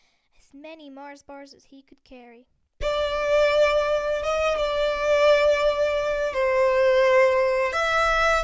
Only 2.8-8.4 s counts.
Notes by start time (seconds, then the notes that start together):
2.81 D5
4.22 D#5
4.57 D5
6.33 C5
7.73 E5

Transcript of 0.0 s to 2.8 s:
as many Mars bars as he could carry.